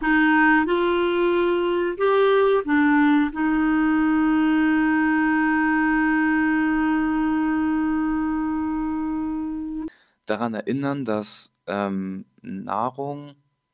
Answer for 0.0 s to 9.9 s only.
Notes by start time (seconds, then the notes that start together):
0.01 D#4
0.65 F4
1.98 G4
2.65 D4
3.31 D#4